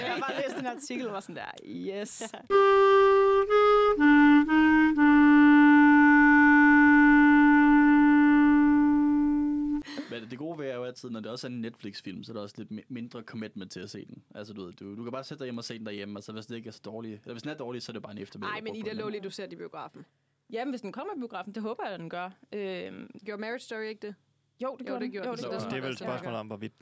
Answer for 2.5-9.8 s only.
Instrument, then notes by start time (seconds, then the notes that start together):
clarinet
2.50 G4
3.47 G#4
3.96 D4
4.45 D#4
4.93 D4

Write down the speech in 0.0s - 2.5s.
Jeg har bare læst en artikel og var sådan der, yes.